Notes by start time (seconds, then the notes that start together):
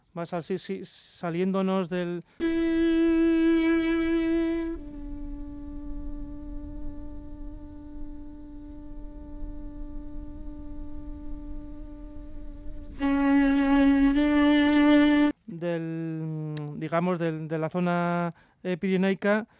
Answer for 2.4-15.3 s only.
2.40 E4
4.75 D4
12.99 C#4
14.14 D4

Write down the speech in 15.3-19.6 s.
del digamos del, de la zona eh, pirenaica.